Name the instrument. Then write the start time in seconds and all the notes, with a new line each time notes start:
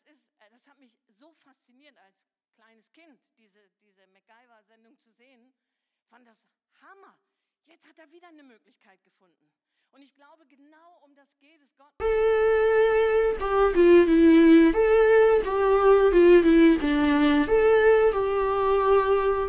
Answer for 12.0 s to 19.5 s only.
viola
12.00 A4
13.39 G4
13.74 F4
14.06 E4
14.73 A4
15.45 G4
16.12 F4
16.43 E4
16.81 D4
17.47 A4
18.12 G4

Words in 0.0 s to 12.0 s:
ist, äh, das hat mich so fasziniert als kleines Kind, diese, diese MacGyver-Sendung zu sehen. Fand das Hammer. Jetzt hat er wieder eine Möglichkeit gefunden. Und ich glaube, genau um das geht es. Gott